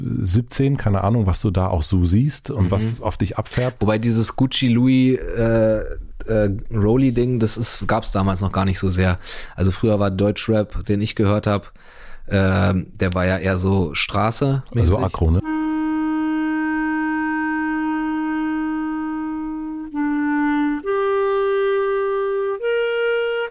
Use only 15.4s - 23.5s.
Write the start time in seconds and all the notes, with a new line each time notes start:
15.40 D#4
19.91 D4
20.83 G4
22.59 A#4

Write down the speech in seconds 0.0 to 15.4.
17, keine Ahnung, was du da auch so siehst und Mhm. was auf dich abfärbt. Wobei dieses Gucci Louis äh, äh, Rolly Ding, das ist gab's damals noch gar nicht so sehr. Also früher war Deutschrap, den ich gehört habe, ähm, der war ja eher so Straße, Also Agro, ne?